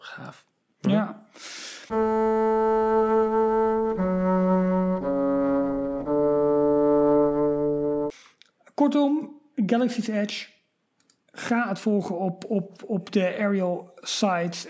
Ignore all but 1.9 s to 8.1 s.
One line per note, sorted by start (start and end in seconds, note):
1.90 3.95 A3
3.96 5.00 F#3
5.00 6.03 C#3
6.04 8.10 D3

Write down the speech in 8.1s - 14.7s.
Kortom, Galaxy's Edge. Ga het volgen op, op, op de aerial site.